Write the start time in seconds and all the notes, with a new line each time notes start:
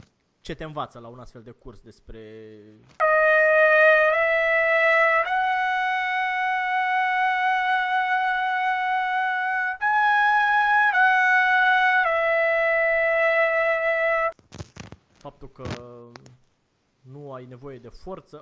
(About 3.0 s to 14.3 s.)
3.00 D#5
4.11 E5
5.25 F#5
9.80 G#5
10.92 F#5
12.04 E5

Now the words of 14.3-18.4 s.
faptul că nu ai nevoie de forță.